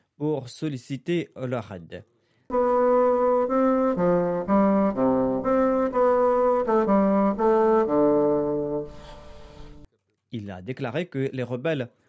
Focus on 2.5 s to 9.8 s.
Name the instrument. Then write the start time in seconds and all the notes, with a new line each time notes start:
bassoon
2.50 B3
3.48 C4
3.96 F3
4.47 G3
4.94 C3
5.42 C4
5.92 B3
6.66 A3
6.85 G3
7.37 A3
7.86 D3